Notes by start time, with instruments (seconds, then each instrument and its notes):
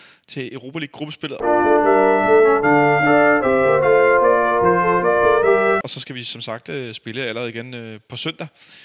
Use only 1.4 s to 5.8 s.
1.40 tuba A#3, trombone D4, horn F4, trumpet D5
1.63 tuba A3
1.82 tuba G3, horn A#4, trumpet E5
2.22 tuba A3, horn A4
2.43 trombone C#4
2.61 tuba D3, trombone D4, trumpet F5
3.00 tuba D4, trombone A4, horn D5
3.40 tuba C4, trombone G4, horn C5, trumpet E5
3.64 tuba A#3
3.81 tuba A3, trombone F4, trumpet F5
4.20 tuba A#3, trumpet D5
4.42 horn A#4
4.61 tuba F3, trumpet C5
4.81 horn A4
5.00 tuba A#3, horn A#4, trumpet D5
5.22 tuba A3
5.42 tuba G3, trombone G4, trumpet E5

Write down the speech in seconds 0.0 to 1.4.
til Europa League gruppespillet.